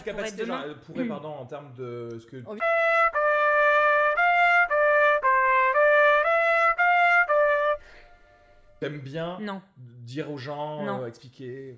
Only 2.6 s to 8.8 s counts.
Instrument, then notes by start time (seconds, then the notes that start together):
trumpet
2.60 E5
3.13 D5
4.16 F5
4.69 D5
5.23 C5
5.73 D5
6.23 E5
6.77 F5
7.27 D5